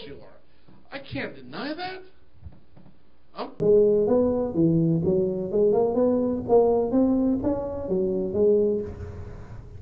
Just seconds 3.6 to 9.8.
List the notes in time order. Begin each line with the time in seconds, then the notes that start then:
3.60 G#3
4.07 B3
4.54 E3
5.04 F#3
5.51 G#3
5.72 A#3
5.94 B3
6.48 A#3
6.91 C4
7.42 C#4
7.89 F#3
8.33 G#3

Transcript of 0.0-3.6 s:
you are. I can't deny that. I'm